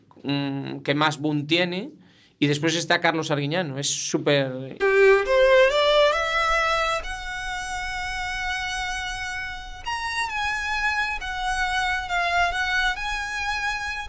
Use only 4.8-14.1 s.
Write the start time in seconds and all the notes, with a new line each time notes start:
4.80 G4
5.25 C5
5.70 D5
6.12 E5
7.03 F#5
9.85 A#5
10.29 G#5
11.20 F#5
12.08 F5
12.52 F#5
12.96 G#5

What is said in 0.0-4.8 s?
mm, que más boom tiene. Y después está Carlos Arguiñano. Es súper